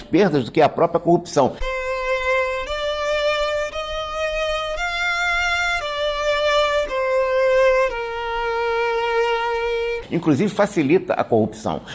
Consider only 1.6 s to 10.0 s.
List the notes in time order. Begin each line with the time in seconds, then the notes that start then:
1.60 C5
2.66 D5
3.71 D#5
4.76 F5
5.81 D5
6.89 C5
7.89 A#4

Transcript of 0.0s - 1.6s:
perdas do que a própria corrupção.